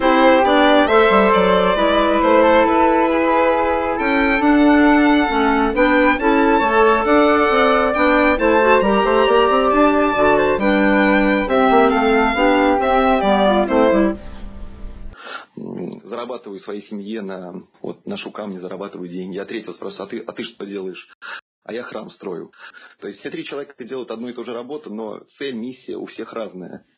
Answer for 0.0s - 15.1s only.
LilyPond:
<<
  \new Staff \with { instrumentName = "violin" } { \time 4/4 \tempo 4 = 136 c''4 d''4 e''4 d''4~ | d''4 c''4 b'2~ | b'4 g''4 fis''2~ | fis''4 g''4 a''2 |
fis''2 g''4 a''4 | ais''2 a''2 | g''2 e''4 f''4~ | f''4 e''4 d''4 c''4 | }
  \new Staff \with { instrumentName = "flute" } { \time 4/4 g'2 c''2 | b'4. a'4. gis'4~ | gis'4 a'2.~ | a'4 b'4 a'4 cis''4 |
d''2. c''4 | ais'8 c''8 d''2~ d''8 c''8 | b'2 g'4 a'4 | g'2~ g'8 f'8 e'4 | }
  \new Staff \with { instrumentName = "clarinet" } { \time 4/4 e'4 d'4 a'2 | e'1~ | e'2 d'2 | cis'4 d'4 e'4 a'4~ |
a'2 d'4 e'8 fis'8 | g'2. fis'4 | d'2 c'2 | d'4 c'4 b4 c'8 e'8 | }
  \new Staff \with { instrumentName = "bassoon" } { \time 4/4 c'4 b4 a8 g8 fis4 | gis4 a4 e'2~ | e'4 cis'4 d'2 | a4 b4 cis'4 a4 |
d'4 c'4 b4 a4 | g8 a8 ais8 c'8 d'4 d4 | g2 c'8 ais8 a4 | b4 c'4 g4 a8 g8 | }
>>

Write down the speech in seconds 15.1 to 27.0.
зарабатываю своей семье на, вот, ношу камни, зарабатываю деньги. А третьего спрашивают, а ты, а ты что делаешь? а я храм строю. То есть все три человека делают одну и ту же работу, но цель, миссия у всех разная.